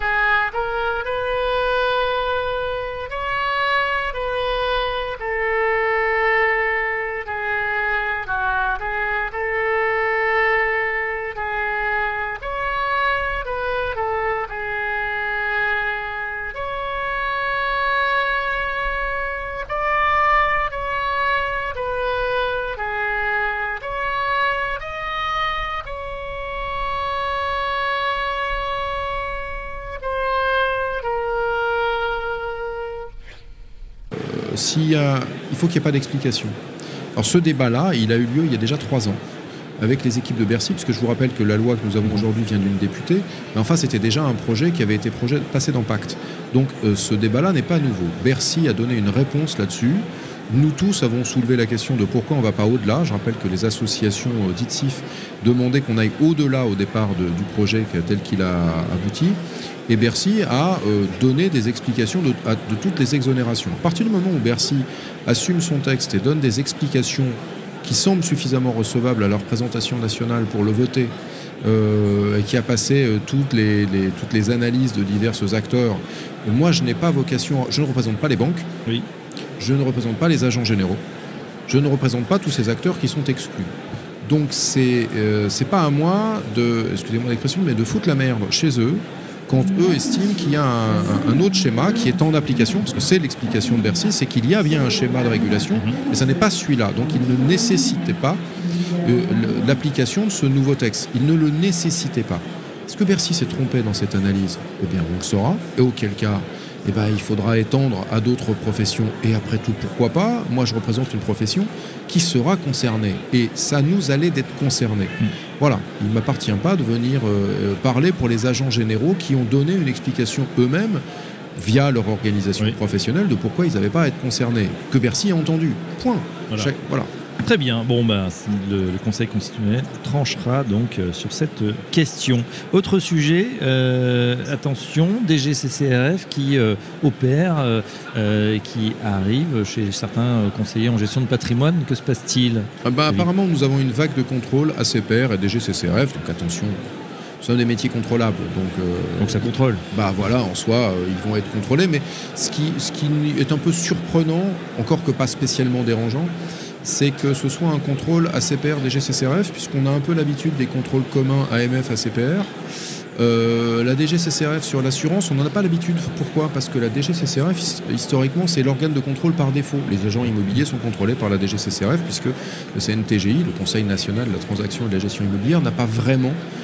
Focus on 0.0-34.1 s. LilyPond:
\new Staff \with { instrumentName = "oboe" } { \time 4/4 \tempo 4 = 58 gis'8 ais'8 b'2 cis''4 | b'4 a'2 gis'4 | fis'8 gis'8 a'2 gis'4 | cis''4 b'8 a'8 gis'2 |
cis''2. d''4 | cis''4 b'4 gis'4 cis''4 | dis''4 cis''2.~ | cis''4 c''4 ais'2 | }